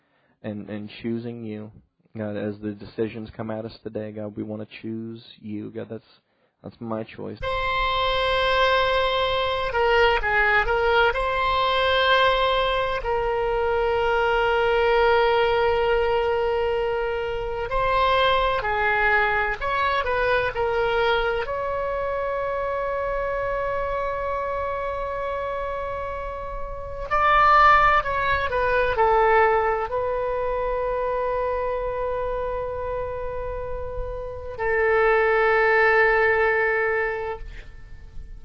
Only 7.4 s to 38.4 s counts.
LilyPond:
\new Staff \with { instrumentName = "oboe" } { \time 4/4 \tempo 4 = 64 c''2~ c''8 ais'8 gis'8 ais'8 | c''2 ais'2~ | ais'2. c''4 | gis'4 cis''8 b'8 ais'4 cis''4~ |
cis''1~ | cis''4 d''4 cis''8 b'8 a'4 | b'1~ | b'4 a'2. | }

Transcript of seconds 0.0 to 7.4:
and and choosing you God as the decisions come at us today God we want to choose you. God that's that's my choice.